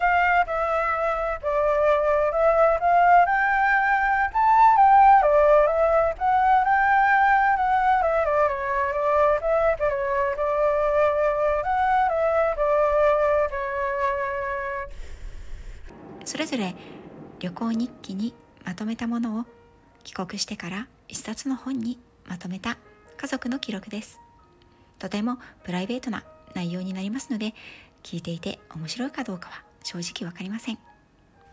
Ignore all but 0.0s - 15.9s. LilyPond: \new Staff \with { instrumentName = "flute" } { \time 4/4 \tempo 4 = 129 f''4 e''2 d''4~ | d''4 e''4 f''4 g''4~ | g''4~ g''16 a''4 g''4 d''8.~ | d''16 e''4 fis''4 g''4.~ g''16~ |
g''16 fis''4 e''8 d''8 cis''4 d''8.~ | d''16 e''8. d''16 cis''4 d''4.~ d''16~ | d''4 fis''4 e''4 d''4~ | d''4 cis''2. | }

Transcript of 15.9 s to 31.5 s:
それぞれ旅行日記にまとめたものを帰国してから一冊の本にまとめた家族の記録です。とてもプライベートな内容になりますので聞いていて面白いかどうかは正直わかりません。